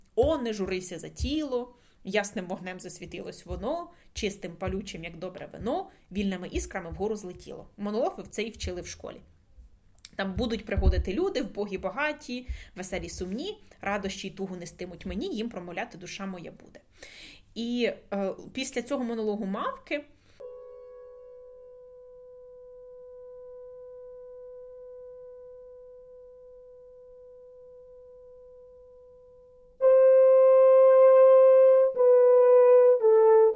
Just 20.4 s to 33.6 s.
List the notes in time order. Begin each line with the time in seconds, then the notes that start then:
20.40 B4
29.80 C5
31.95 B4
33.00 A4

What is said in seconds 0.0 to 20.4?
О, не журися за тіло, ясним вогнем засвітилось воно, чистим палючим, як добре вино, вільними іскрами вгору злетіло. Монолог ви в цей вчили в школі. Там будуть приходити люди, в богі багаті, веселі сумні, радощі й тугу нестимуть мені, їм промовляти душа моя буде. І е, після цього монологу мавки.